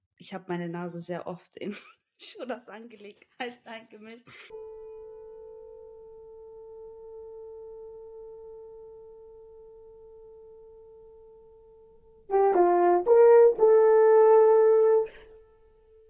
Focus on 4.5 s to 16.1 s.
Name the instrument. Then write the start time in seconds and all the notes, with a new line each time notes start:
horn
4.50 A4
12.29 G4
12.54 F4
13.06 A#4
13.58 A4